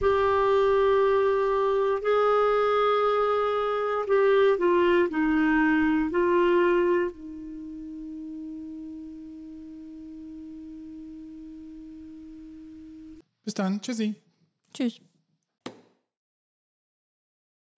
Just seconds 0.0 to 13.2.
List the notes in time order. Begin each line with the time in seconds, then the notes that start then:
0.00 G4
2.02 G#4
4.07 G4
4.58 F4
5.09 D#4
6.10 F4
7.11 D#4